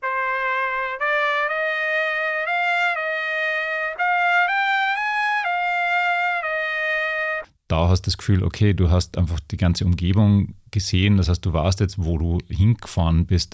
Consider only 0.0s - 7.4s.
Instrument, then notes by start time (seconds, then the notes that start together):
trumpet
0.02 C5
0.99 D5
1.48 D#5
2.46 F5
2.95 D#5
3.98 F5
4.47 G5
4.96 G#5
5.44 F5
6.42 D#5